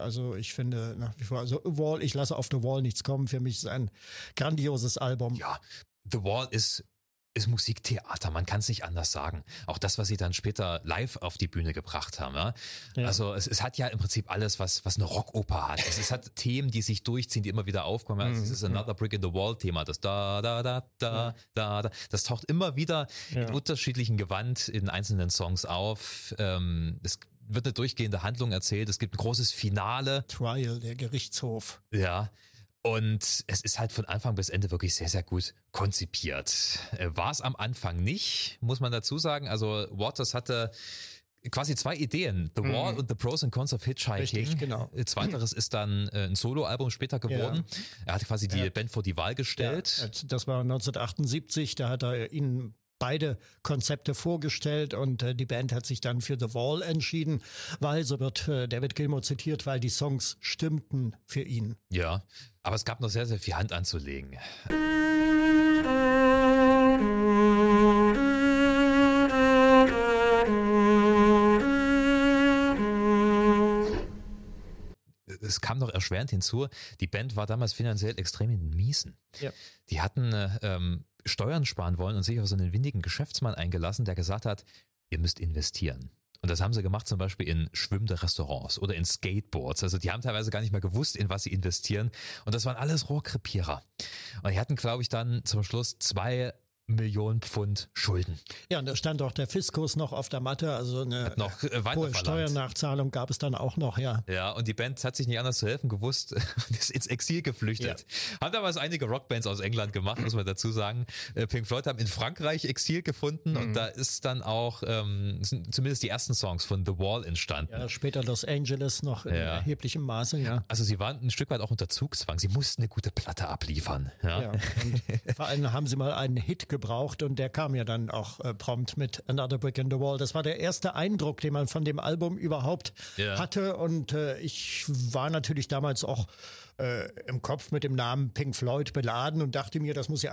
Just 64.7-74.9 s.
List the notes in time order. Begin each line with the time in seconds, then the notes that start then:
64.70 D#4
65.84 C4
66.99 G#3
68.15 C#4
69.29 C4
69.89 A#3
70.46 G#3
71.60 C#4
72.77 G#3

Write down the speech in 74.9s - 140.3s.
Es kam noch erschwerend hinzu, die Band war damals finanziell extrem in den Miesen. Ja. Die hatten äh, ähm, Steuern sparen wollen und sich auf so einen windigen Geschäftsmann eingelassen, der gesagt hat, ihr müsst investieren. Und das haben sie gemacht zum Beispiel in schwimmende Restaurants oder in Skateboards. Also die haben teilweise gar nicht mehr gewusst, in was sie investieren. Und das waren alles Rohrkrepierer. Und die hatten, glaube ich, dann zum Schluss zwei Millionen Pfund Schulden. Ja, und da stand auch der Fiskus noch auf der Matte, also eine Hat noch, äh, hohe. Steuernachzahlung gab es dann auch noch, ja. Ja, und die Band hat sich nicht anders zu helfen gewusst, ist ins Exil geflüchtet. Haben damals einige Rockbands aus England gemacht, muss man dazu sagen. Äh, Pink Floyd haben in Frankreich Exil gefunden Mhm. und da ist dann auch ähm, sind zumindest die ersten Songs von The Wall entstanden. ja. Später Los Angeles noch in Ja. erheblichem Maße, ja. Also sie waren ein Stück weit auch unter Zugzwang. Sie mussten eine gute Platte abliefern. Ja. Ja, und vor allem haben sie mal einen Hit gebraucht und der kam ja dann auch äh, prompt mit Another Brick in the Wall. Das war der erste Eindruck, den man von dem Album überhaupt Ja. hatte und äh, ich war natürlich damals auch äh, im Kopf mit dem Namen Pink Floyd beladen und dachte mir, das muss ja